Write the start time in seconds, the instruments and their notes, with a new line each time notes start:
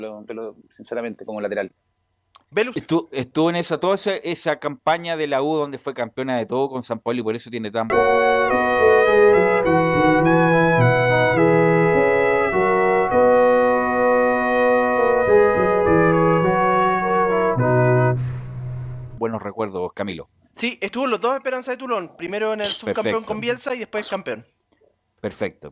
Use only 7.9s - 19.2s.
7.90 tuba A#3, trombone F#4, horn C#5, trumpet F#5
8.47 tuba B3, horn B4, trumpet D#5
8.79 tuba A3
9.05 tuba G#3, trombone G#4
9.33 tuba F#3, trumpet E5
9.64 tuba E3, trombone F#4, trumpet F#5
9.94 tuba D#3
10.19 tuba E3, trumpet G#5
10.52 trombone E4
10.77 tuba B2, trumpet F#5
11.09 trombone D#4
11.33 tuba E3, trombone G#4, trumpet E5
11.93 tuba C#4
12.52 tuba F#3, trombone F#4, horn A#4
13.10 tuba B3, horn B4, trumpet D#5
14.97 tuba A#3
15.26 tuba G#3, trombone G#4
15.56 tuba F#3
15.85 tuba E3, trumpet D5
16.12 trumpet C#5
16.41 tuba F#3, trombone F#4
17.01 horn A#4
17.29 trombone E4
17.55 tuba B2, trombone D#4, horn F#4, trumpet B4